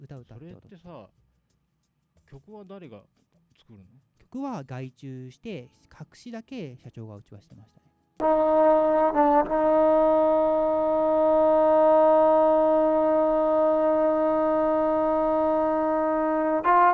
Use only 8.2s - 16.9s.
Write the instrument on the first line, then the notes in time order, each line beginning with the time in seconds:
trombone
8.20 D#4
9.13 D4
9.45 D#4
16.64 F4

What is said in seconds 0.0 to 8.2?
歌歌それっってことてさ曲は誰が作るの？曲は外注して隠しだけ社長がうちはしてましたね。